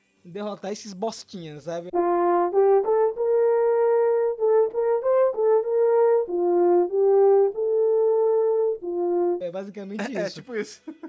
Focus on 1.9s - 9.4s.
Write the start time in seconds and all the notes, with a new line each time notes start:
1.93 F4
2.52 G4
2.84 A4
3.16 A#4
4.38 A4
4.73 A#4
5.02 C5
5.34 A4
5.63 A#4
6.28 F4
6.89 G4
7.54 A4
8.82 F4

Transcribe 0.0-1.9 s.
derrotar esses bostinhas, sabe?